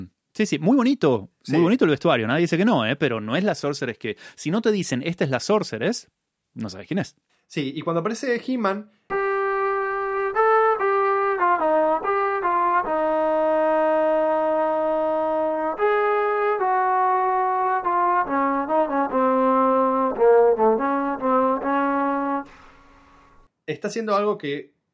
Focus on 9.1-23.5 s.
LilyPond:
\new Staff \with { instrumentName = "trombone" } { \time 4/4 \tempo 4 = 144 g'2. a'4 | g'4. f'8 dis'4 g'4 | f'4 dis'2.~ | dis'1 |
gis'2 fis'2~ | fis'4 f'4 cis'4 dis'8 cis'8 | c'2~ c'8 ais4 a8 | cis'4 c'4 cis'2 | }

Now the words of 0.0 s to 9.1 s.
Sí, sí, muy bonito, muy bonito el vestuario, nadie dice que no, ¿eh? pero no es la Sorceress que, si no te dicen, esta es la Sorceress, no sabes quién es. Sí, y cuando aparece He-Man,